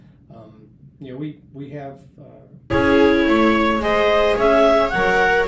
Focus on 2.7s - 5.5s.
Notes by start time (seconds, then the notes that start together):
2.70 C#4 E4 G#4 C#5
3.27 A3 C#5
3.79 G#3 G#4 C5 D#5
4.36 C#4 C#5 E5
4.89 F#3 A#4 F#5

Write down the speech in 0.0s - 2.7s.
um, you know, we we have uh,